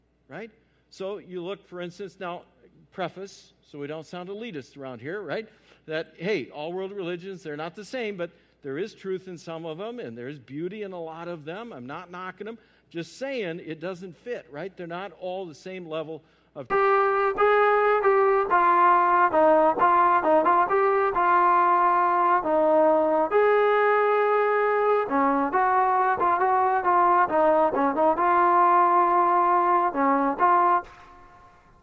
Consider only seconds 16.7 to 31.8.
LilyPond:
\new Staff \with { instrumentName = "trombone" } { \time 4/4 \tempo 4 = 136 g'4. gis'4. g'4 | f'2 dis'4 f'4 | dis'8 f'8 g'4 f'2~ | f'4 dis'2 gis'4~ |
gis'2. cis'4 | fis'4. f'8 fis'4 f'4 | dis'4 cis'8 dis'8 f'2~ | f'2 cis'4 f'4 | }